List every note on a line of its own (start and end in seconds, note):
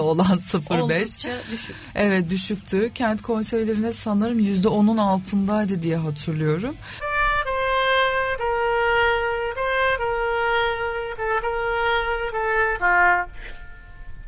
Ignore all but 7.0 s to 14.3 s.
7.00 7.45 D5
7.45 8.38 C5
8.38 9.55 A#4
9.56 9.99 C5
9.99 11.15 A#4
11.18 11.41 A4
11.42 12.32 A#4
12.32 12.78 A4
12.80 13.26 F4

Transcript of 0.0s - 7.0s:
olan sıfır beş. düşük. Evet düşüktü. Kent konseylerine sanırım yüzde onun altındaydı diye hatırlıyorum.